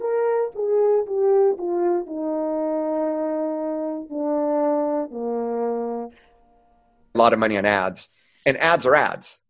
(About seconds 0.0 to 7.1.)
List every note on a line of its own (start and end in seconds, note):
0.00 0.51 A#4
0.55 1.05 G#4
1.06 1.57 G4
1.58 2.06 F4
2.06 4.09 D#4
4.09 5.10 D4
5.10 6.12 A#3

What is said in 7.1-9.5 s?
lot of money on ads, and ads are ads.